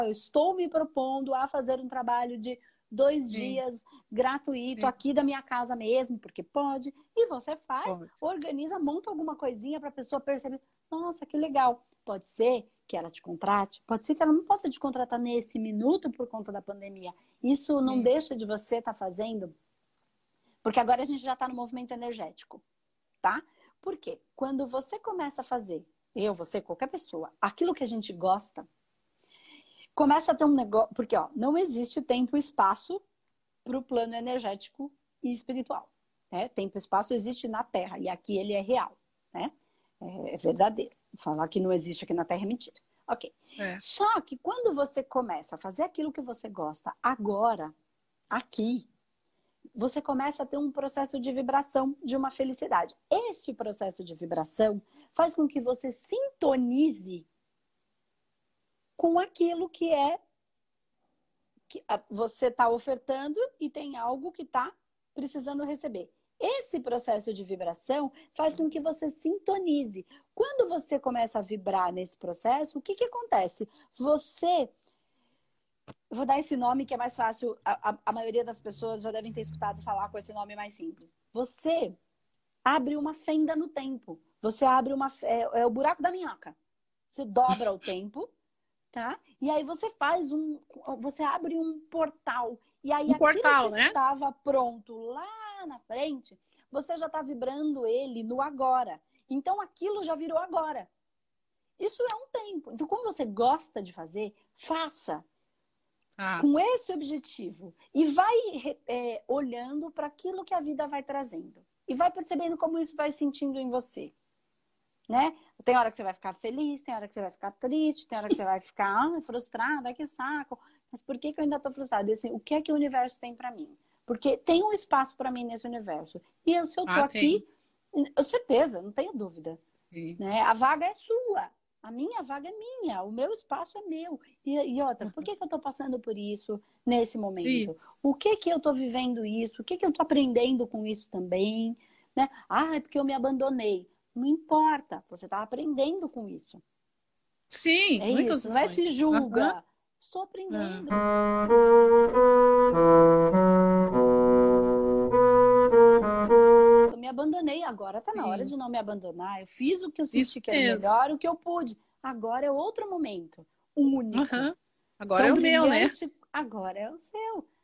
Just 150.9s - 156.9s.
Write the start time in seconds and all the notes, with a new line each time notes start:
150.90 G#3
151.48 A#3
152.12 B3
152.72 E3
153.31 F#3
153.90 B2
155.09 B3
155.70 A#3
156.01 G#3
156.28 A#3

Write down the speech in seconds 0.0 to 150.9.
eu estou me propondo a fazer um trabalho de dois Sim. dias gratuito Sim. aqui da minha casa mesmo, porque pode. E você faz, pode. organiza, monta alguma coisinha para a pessoa perceber, nossa, que legal. Pode ser que ela te contrate, pode ser que ela não possa te contratar nesse minuto por conta da pandemia. Isso não Sim. deixa de você estar tá fazendo, porque agora a gente já está no movimento energético, tá? Por quê? Quando você começa a fazer, eu, você, qualquer pessoa, aquilo que a gente gosta, começa a ter um negócio. Porque, ó, não existe tempo e espaço para o plano energético e espiritual. Né? Tempo e espaço existe na Terra, e aqui ele é real, né? É, é verdadeiro. Falar que não existe aqui na Terra é mentira. Ok. É. Só que quando você começa a fazer aquilo que você gosta agora, aqui, você começa a ter um processo de vibração de uma felicidade. Este processo de vibração faz com que você sintonize com aquilo que é que você está ofertando e tem algo que está precisando receber. Esse processo de vibração faz com que você sintonize. Quando você começa a vibrar nesse processo, o que, que acontece? Você. Eu vou dar esse nome que é mais fácil, a, a, maioria das pessoas já devem ter escutado falar com esse nome mais simples. Você abre uma fenda no tempo. Você abre uma. É, é o buraco da minhoca. Você dobra o tempo tá? E aí você faz um, você abre um portal e aí um aquilo portal, que né? estava pronto lá na frente, você já está vibrando ele no agora. Então aquilo já virou agora. Isso é um tempo. Então, como você gosta de fazer, faça ah. com esse objetivo e vai é, olhando para aquilo que a vida vai trazendo e vai percebendo como isso vai sentindo em você né? Tem hora que você vai ficar feliz, tem hora que você vai ficar triste, tem hora que você vai ficar ah, frustrada, que saco. Mas por que, que eu ainda tô frustrada? E, assim, o que é que o universo tem para mim? Porque tem um espaço para mim nesse universo. E eu, se eu tô ah, aqui, com certeza, não tenho dúvida. Né? A vaga é sua. A minha vaga é minha, o meu espaço é meu. E, e outra, por que, que eu estou passando por isso nesse momento? Isso. O que que eu estou vivendo isso? O que que eu estou aprendendo com isso também? Né? Ah, é porque eu me abandonei. Não importa, você está aprendendo com isso. Sim, é isso. Não é se julga. Uhum. Estou aprendendo,